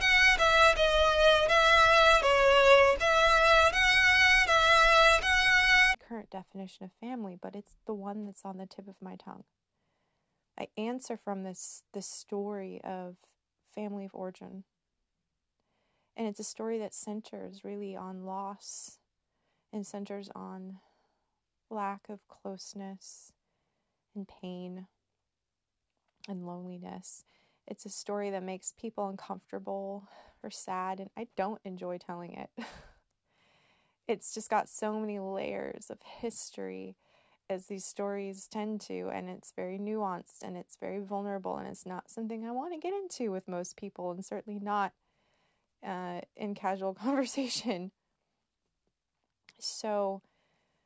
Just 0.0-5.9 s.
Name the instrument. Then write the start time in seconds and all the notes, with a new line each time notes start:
violin
0.00 F#5
0.38 E5
0.76 D#5
1.48 E5
2.22 C#5
3.00 E5
3.72 F#5
4.46 E5
5.22 F#5